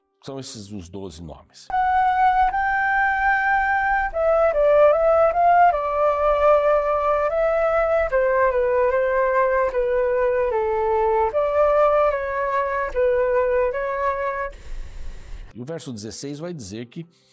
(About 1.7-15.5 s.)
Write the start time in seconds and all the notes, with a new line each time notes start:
1.70 F#5
2.51 G5
4.13 E5
4.53 D5
4.92 E5
5.33 F5
5.71 D5
7.29 E5
8.10 C5
8.51 B4
8.90 C5
9.72 B4
10.50 A4
11.33 D5
12.10 C#5
12.94 B4
13.71 C#5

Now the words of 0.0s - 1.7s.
são esses os 12 nomes.